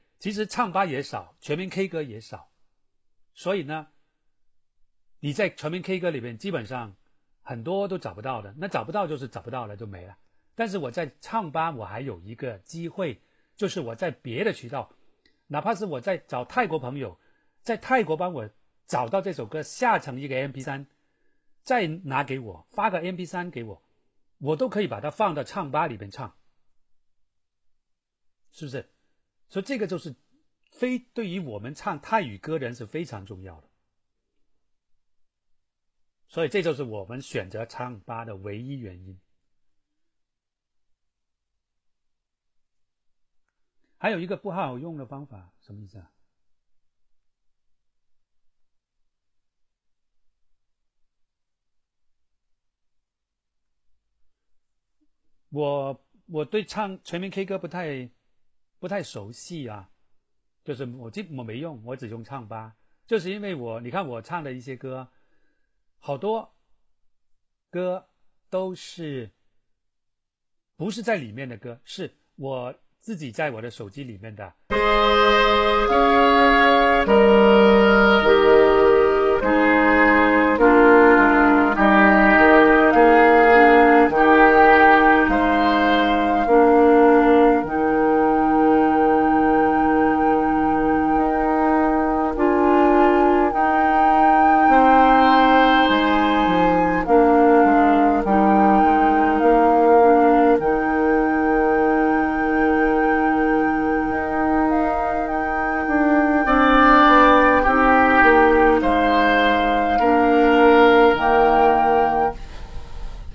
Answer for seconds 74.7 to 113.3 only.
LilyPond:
<<
  \new Staff \with { instrumentName = "flute" } { \time 4/4 \tempo 4 = 51 dis''4 f''4 dis''2 | c''4 ais'4 dis''4 f''4 | g''4 f''2 g''4~ | g''2. gis''4 |
g''2 gis''4 f''4 | g''4 f''4 g''2~ | g''4. f''8 g''2~ | g''4 f''2 g''4 | }
  \new Staff \with { instrumentName = "oboe" } { \time 4/4 c''4 cis''4 ais'2 | gis'4 f'4 g'4 gis'4 | g'4 c''4 ais'2~ | ais'1~ |
ais'4 c''2 ais'4~ | ais'1~ | ais'2. d''4 | g'4 c''4 ais'2 | }
  \new Staff \with { instrumentName = "clarinet" } { \time 4/4 gis'2 ais'4 g'4 | dis'4 d'4 dis'4. d'8 | dis'2 d'4 dis'4~ | dis'2. f'4 |
dis'2. d'4 | dis'4. d'8 dis'2~ | dis'2. d'4 | dis'2 d'4 ais4 | }
  \new Staff \with { instrumentName = "bassoon" } { \time 4/4 gis4 cis'4 g4 dis4 | gis4 ais8 gis8 g8 dis8 ais4 | dis4 gis4 ais4 dis4~ | dis2 dis'4 d'4 |
dis'4 c'4 gis8 f8 ais8 gis8 | g8 gis8 ais4 dis2~ | dis4 dis'4. d'8 c'8 b8 | c'8 ais8 gis4 ais4 dis4 | }
>>